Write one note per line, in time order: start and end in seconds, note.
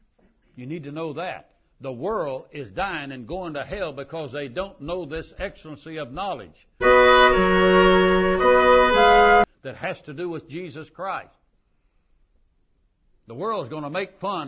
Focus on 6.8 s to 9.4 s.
6.81 7.35 B3
6.81 8.91 F#4
6.81 7.31 B4
6.81 7.33 D#5
7.31 8.40 F#3
7.31 8.37 A#4
7.31 8.38 C#5
8.38 8.93 B3
8.38 9.44 B4
8.38 8.91 D#5
8.91 9.44 G#3
8.91 9.44 G#4
8.91 9.44 F5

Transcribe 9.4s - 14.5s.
that has to do with Jesus Christ. The world's going to make fun